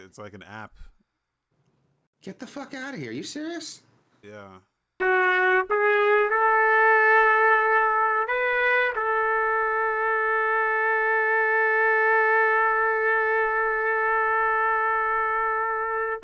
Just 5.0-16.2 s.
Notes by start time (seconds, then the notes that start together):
5.00 F#4
5.70 G#4
6.30 A4
8.27 B4
8.95 A4